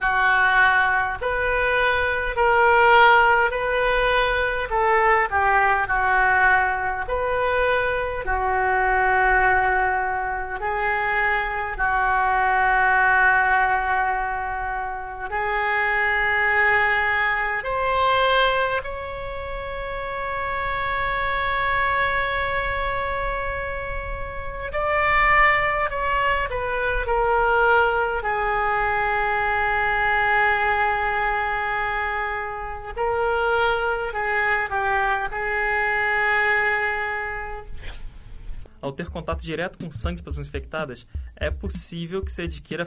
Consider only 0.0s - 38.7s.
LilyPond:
\new Staff \with { instrumentName = "oboe" } { \time 4/4 \tempo 4 = 51 fis'4 b'4 ais'4 b'4 | a'8 g'8 fis'4 b'4 fis'4~ | fis'4 gis'4 fis'2~ | fis'4 gis'2 c''4 |
cis''1~ | cis''4 d''4 cis''8 b'8 ais'4 | gis'1 | ais'4 gis'8 g'8 gis'2 | }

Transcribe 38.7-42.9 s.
ao ter contato direto com sangue de pessoas infectadas, é possível que se adquira a